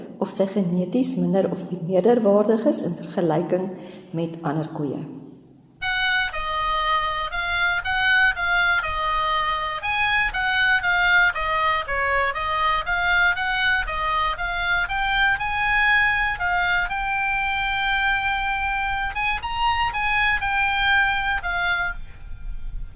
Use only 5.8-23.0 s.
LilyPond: \new Staff \with { instrumentName = "oboe" } { \time 4/4 \tempo 4 = 119 fis''4 dis''2 f''4 | fis''4 f''4 dis''2 | gis''4 fis''4 f''4 dis''4 | cis''4 dis''4 f''4 fis''4 |
dis''4 f''4 g''4 gis''4~ | gis''4 f''4 g''2~ | g''2~ g''8 gis''8 ais''4 | gis''4 g''2 f''4 | }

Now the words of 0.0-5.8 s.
of sy geneties minder of meerderwaardig is in vergelyking met ander koeie.